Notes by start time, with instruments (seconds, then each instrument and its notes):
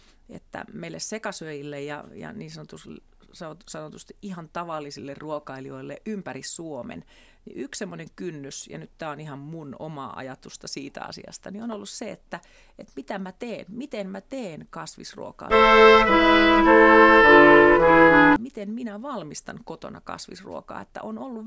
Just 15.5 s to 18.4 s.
15.50 bassoon A3, clarinet A4, oboe C5, flute E5
16.05 bassoon G#3, clarinet E4, oboe B4
16.64 bassoon A3, oboe A4, flute C5
17.22 bassoon D3, clarinet F4, flute B4
17.77 bassoon E3, clarinet E4, oboe G#4
18.10 clarinet D4